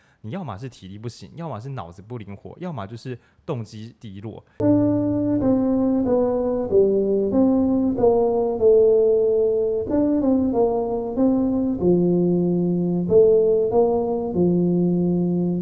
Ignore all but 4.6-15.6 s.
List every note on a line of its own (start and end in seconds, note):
4.60 5.40 D4
5.40 6.04 C4
6.05 6.69 B3
6.70 7.31 G3
7.31 7.95 C4
7.97 8.58 A#3
8.58 9.86 A3
9.90 10.21 D4
10.21 10.53 C4
10.53 11.15 A#3
11.15 11.79 C4
11.80 13.07 F3
13.08 13.71 A3
13.71 14.34 A#3
14.34 15.61 F3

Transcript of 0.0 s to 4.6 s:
你要么是体力不行，要么是脑子不灵活，要么就是动机低落，